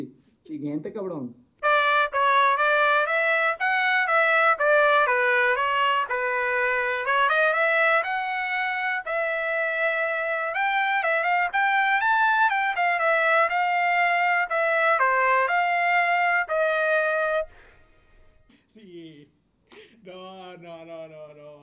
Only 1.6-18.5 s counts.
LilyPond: \new Staff \with { instrumentName = "trumpet" } { \time 4/4 \tempo 4 = 121 d''4 cis''4 d''4 e''4 | fis''4 e''4 d''4 b'4 | cis''4 b'2 cis''8 dis''8 | e''4 fis''2 e''4~ |
e''2 g''4 e''8 f''8 | g''4 a''4 g''8 f''8 e''4 | f''2 e''4 c''4 | f''2 dis''2 | }